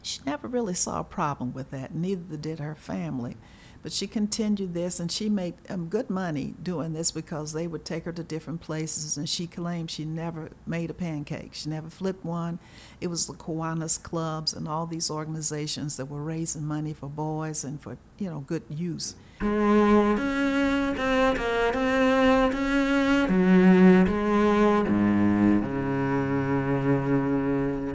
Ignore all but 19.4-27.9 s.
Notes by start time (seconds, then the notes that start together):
19.41 G#3
20.17 C#4
20.97 C4
21.36 A#3
21.73 C4
22.52 C#4
23.28 F#3
24.07 G#3
24.88 G#2
25.62 C#3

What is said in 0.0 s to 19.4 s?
She never really saw a problem with that, neither did her family. But she continued this, and she made um, good money doing this because they would take her to different places, and she claimed she never made a pancake. She never flipped one. It was the Kiwanis clubs and all these organizations that were raising money for boys and for you know good use.